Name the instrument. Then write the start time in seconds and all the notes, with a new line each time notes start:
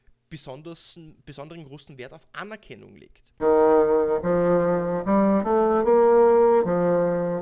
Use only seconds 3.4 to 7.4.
bassoon
3.40 D#3
4.23 F3
5.05 G3
5.43 A3
5.83 A#3
6.64 F3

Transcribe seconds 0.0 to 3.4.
besonders, besonderen großen Wert auf Anerkennung legt.